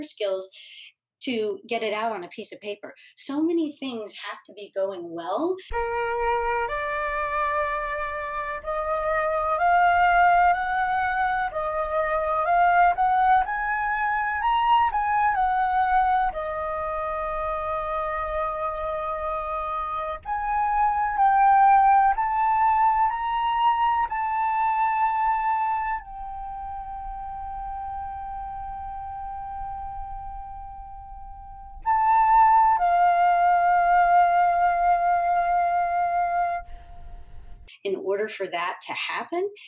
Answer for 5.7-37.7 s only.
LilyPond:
\new Staff \with { instrumentName = "flute" } { \time 4/4 \tempo 4 = 62 ais'4 d''2 dis''4 | f''4 fis''4 dis''4 f''8 fis''8 | gis''4 ais''8 gis''8 fis''4 dis''4~ | dis''2. gis''4 |
g''4 a''4 ais''4 a''4~ | a''4 g''2.~ | g''2. a''4 | f''1 | }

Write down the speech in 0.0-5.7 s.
skills to get it out on a piece of paper. So many things have to be going well